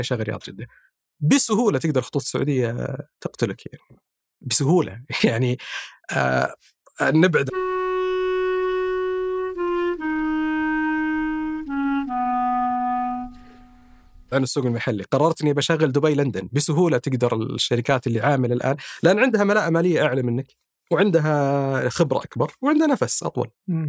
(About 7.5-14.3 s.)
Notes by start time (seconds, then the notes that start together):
7.50 F#4
9.54 F4
9.97 D#4
11.64 C#4
12.05 B3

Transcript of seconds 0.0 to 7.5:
أشغل رياض جدة. بسهولة تقدر خطوط السعودية تقتلك يعني. بسهولة. يعني آه نبعد